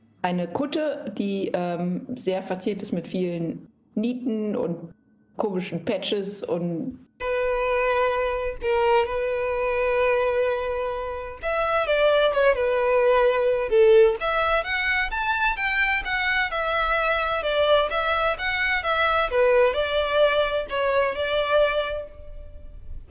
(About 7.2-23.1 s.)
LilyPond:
\new Staff \with { instrumentName = "violin" } { \time 4/4 \tempo 4 = 129 b'2. ais'4 | b'1~ | b'4 e''4 d''4 cis''8 b'8~ | b'2 a'4 e''4 |
fis''4 a''4 g''4 fis''4 | e''2 d''4 e''4 | fis''4 e''4 b'4 d''4~ | d''4 cis''4 d''2 | }